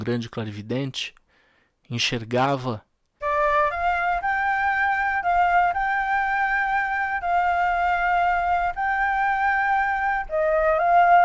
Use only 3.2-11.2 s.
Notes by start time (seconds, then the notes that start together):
3.21 D5
3.70 F5
4.21 G5
5.22 F5
5.73 G5
7.21 F5
8.75 G5
10.29 D#5
10.79 F5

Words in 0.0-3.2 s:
grande clarividente, enxergava